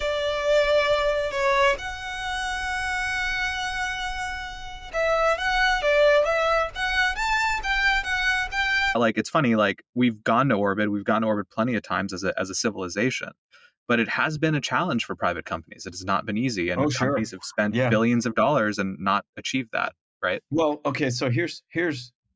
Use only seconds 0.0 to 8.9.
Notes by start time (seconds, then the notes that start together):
0.00 D5
1.31 C#5
1.78 F#5
4.93 E5
5.38 F#5
5.82 D5
6.24 E5
6.75 F#5
7.15 A5
7.63 G5
8.03 F#5
8.51 G5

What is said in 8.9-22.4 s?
like it's funny, like we've gone to orbit, we've gone to orbit plenty of times as a, as a civilization. But it has been a challenge for private companies. It has not been easy, and Oh, sure. companies have spent Yeah. billions of dollars and not achieved that. Right? Well, okay, so here's here's